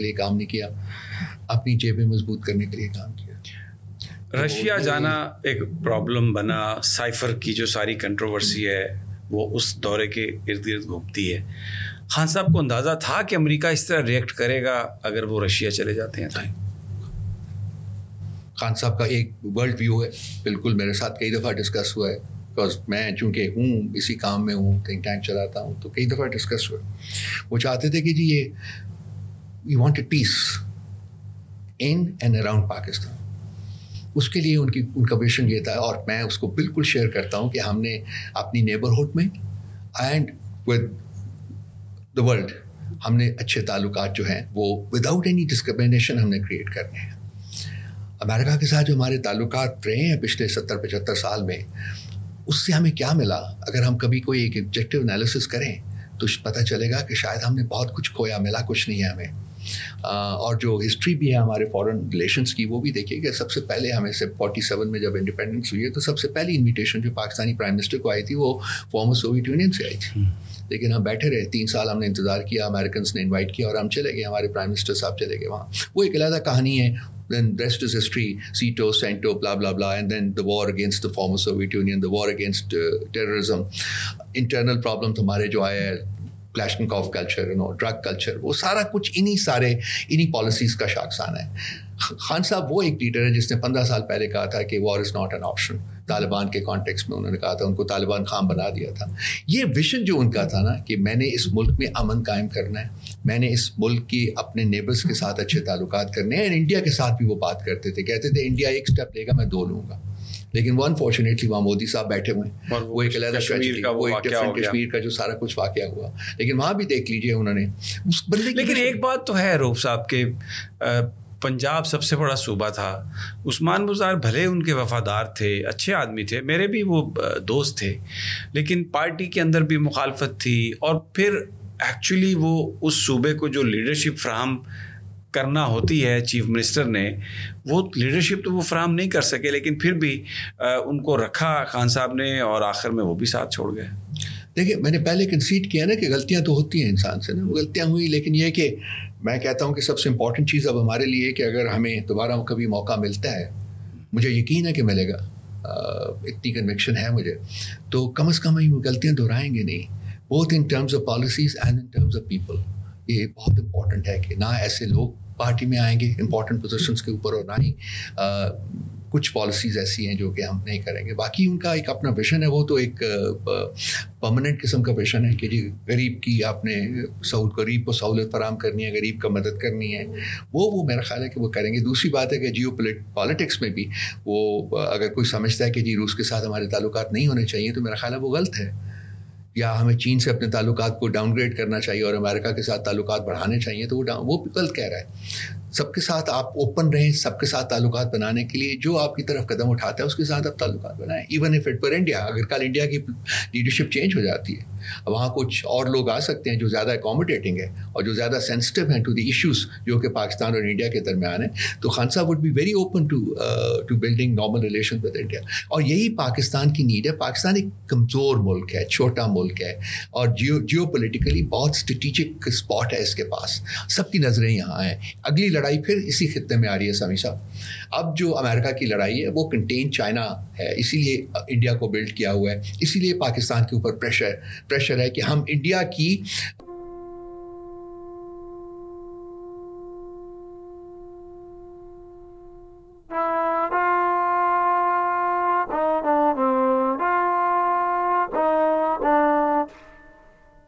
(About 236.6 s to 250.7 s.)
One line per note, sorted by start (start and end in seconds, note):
236.60 243.10 F4
243.10 243.71 E4
243.71 245.67 F4
245.71 246.03 D#4
246.03 246.35 D4
246.35 246.98 C4
246.98 248.29 F4
248.35 249.00 D#4
249.02 249.67 D4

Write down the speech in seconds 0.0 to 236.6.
لیے کام نہیں کیا، اپنی جیبیں مضبوط کرنے کے لیے کام کیا۔ رشیا جانا ایک پرابلم بنا سائفر کی جو ساری کنٹروورسی ہے وہ اس دورے کے ارد گرد گھومتی ہے۔ خان صاحب کو اندازہ تھا کہ امریکہ اس طرح ریئیکٹ کرے گا اگر وہ رشیا چلے جاتے ہیں خان صاحب کا ایک ورلڈ ویو ہے۔ بالکل میرے ساتھ کئی دفعہ ڈسکس ہوا ہے۔ بکاز میں چونکہ ہوں، اسی کام میں ہوں تھنک ٹینک چلاتا ہوں، تو کئی دفعہ ڈسکس ہوا وہ چاہتے تھے کہ جی یہ you want a peace in and around Pakistan اس کے لیے ان کی ان کا ویژن یہ تھا اور میں اس کو بالکل شیئر کرتا ہوں کہ ہم نے اپنی نیبرہڈ میں اینڈ ود دا ورلڈ ہم نے اچھے تعلقات جو ہیں وہ وداؤٹ اینی ڈسکرمنیشن ہم نے کریٹ کرنے ہیں۔ امریکہ کے ساتھ جو ہمارے تعلقات رہے ہیں پچھلے ستر پچہتر سال میں، اس سے ہمیں کیا ملا؟ اگر ہم کبھی کوئی ایک آبجیکٹیو انالیسس کریں تو پتہ چلے گا کہ شاید ہم نے بہت کچھ کھویا، ملا کچھ نہیں ہے ہمیں۔ اور جو ہسٹری بھی ہے ہمارے فارن ریلیشنس کی وہ بھی دیکھیے کہ سب سے پہلے ہمیں سے فورٹی سیون میں جب انڈیپینڈنس ہوئی ہے تو سب سے پہلی انویٹیشن جو پاکستانی پرائم منسٹر کو آئی تھی وہ فارمر سوویت یونین سے آئی تھی۔ لیکن ہم بیٹھے رہے تین سال ہم نے انتظار کیا امیریکنس نے انوائٹ کیا اور ہم چلے گئے ہمارے پرائم منسٹر صاحب چلے گئے وہاں۔ وہ ایک علیحدہ کہانی ہے دین rest is history Setu CENTO blah blah blah and then the war against the former Soviet Union the war against terrorism internal problem ہمارے جو آئے clash of culture no drug culture وہ سارا کچھ انہیں سارے انہیں پالیسیز کا شاخسان ہے۔ خان صاحب وہ ایک لیڈر ہے جس نے پندرہ سال پہلے کہا تھا کہ war is not an option Taliban کے کانٹیکس میں انہوں نے کہا تھا، ان کو طالبان خام بنا دیا تھا۔ یہ ویژن جو ان کا تھا نا کہ میں نے اس ملک میں امن قائم کرنا ہے، میں نے اس ملک کی اپنے نیبرس کے ساتھ اچھے تعلقات کرنے ہیں۔ انڈیا کے ساتھ بھی وہ بات کرتے تھے۔ کہتے تھے انڈیا ایک اسٹیپ لے گا، میں دو لوں گا۔ لیکن وہ انفارچونیٹلی وہاں مودی صاحب بیٹھے ہوئے وہ ایک علیحدہ وہ ایک ڈفرنٹ کشمیر کا جو سارا کچھ واقعہ ہوا۔ لیکن وہاں بھی دیکھ لیجیے انہوں نے۔ لیکن ایک بات تو ہے روف صاحب کے پنجاب سب سے بڑا صوبہ تھا۔ عثمان بزار بھلے ان کے وفادار تھے اچھے آدمی تھے میرے بھی وہ دوست تھے۔ لیکن پارٹی کے اندر بھی مخالفت تھی اور پھر ایکچولی وہ اس صوبے کو جو لیڈرشپ فراہم کرنا ہوتی ہے، چیف منسٹر نے، وہ لیڈرشپ تو وہ فراہم نہیں کر سکے، لیکن پھر بھی ان کو رکھا خان صاحب نے اور آخر میں وہ بھی ساتھ چھوڑ گئے۔ دیکھیے میں نے پہلے کنسیڈ کیا نا کہ غلطیاں تو ہوتی ہیں انسان سے نا، وہ غلطیاں ہوئی، لیکن یہ کہ میں کہتا ہوں کہ سب سے امپورٹنٹ چیز اب ہمارے لیے کہ اگر ہمیں دوبارہ کبھی موقع ملتا ہے، مجھے یقین ہے کہ ملے گا۔ اتنی کنوکشن ہے مجھے۔ تو کم از کم ہی وہ غلطیاں دہرائیں گے نہیں۔ بہت in terms of policies and in terms of people یہ بہت امپورٹنٹ ہے کہ نہ ایسے لوگ پارٹی میں آئیں گے امپورٹنٹ پوزیشنس کے اوپر اور نہ ہی کچھ پالیسیز ایسی ہیں جو کہ ہم نہیں کریں گے۔ باقی ان کا ایک اپنا ویژن ہے، وہ تو ایک پرماننٹ قسم کا ویژن ہے کہ جی غریب کی آپ نے سہول، غریب کو سہولت فراہم کرنی ہے، غریب کا مدد کرنی ہے۔ وہ وہ میرا خیال ہے کہ وہ کریں گے۔ دوسری بات ہے کہ جیو پالیٹکس میں بھی وہ اگر کوئی سمجھتا ہے کہ جی روس کے ساتھ ہمارے تعلقات نہیں ہونے چاہیے تو میرا خیال ہے وہ غلط ہے۔ یا ہمیں چین سے اپنے تعلقات کو ڈاؤن گریڈ کرنا چاہیے اور امریکہ کے ساتھ تعلقات بڑھانے چاہیے، تو وہ وہ غلط کہہ رہا ہے۔ سب کے ساتھ آپ اوپن رہیں، سب کے ساتھ تعلقات بنانے کے لیے جو آپ کی طرف قدم اٹھاتا ہے، اس کے ساتھ آپ تعلقات بنائیں۔ ایون اف اٹ پر انڈیا اگر کل انڈیا کی لیڈرشپ چینج ہو جاتی ہے۔ وہاں کچھ اور لوگ آ سکتے ہیں جو زیادہ اکوموڈیٹنگ ہے اور جو زیادہ سینسٹیو ہیں ٹو دی ایشوز جو کہ پاکستان اور انڈیا کے درمیان ہیں، تو Khan sahib would be very open to to building normal relation with India اور یہی پاکستان کی نیڈ ہے۔ پاکستان ایک کمزور ملک ہے، چھوٹا ملک ہے اور جیو جیو پولیٹیکلی بہت اسٹریٹجک اسپاٹ ہے اس کے پاس۔ سب کی نظریں یہاں ہیں۔ اگلی لڑائی پھر اسی خطے میں آ رہی ہے سمی صاحب۔ اب جو امریکہ کی لڑائی ہے، وہ کنٹین چائنا ہے، اسی لیے انڈیا کو بلڈ کیا ہوا ہے۔ اسی لیے پاکستان کے اوپر پریشر پریشر ہے کہ ہم انڈیا کی